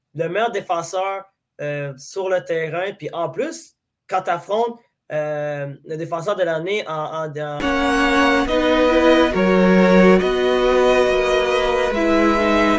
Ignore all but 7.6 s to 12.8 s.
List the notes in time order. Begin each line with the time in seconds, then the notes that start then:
7.60 A#3 C#4 C#5 F#5
8.45 B3 D#4 B4 D#5
8.89 E4
9.31 F#3 F#4 A#4 C#5
10.19 B3 B4 D#5
11.07 A#3
11.90 G#3 E4 E5
12.39 D#4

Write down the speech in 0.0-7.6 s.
Le meilleur défenseur euh, sur le terrain. Puis en plus, quand tu affrontes euh, le défenseur de l'année à,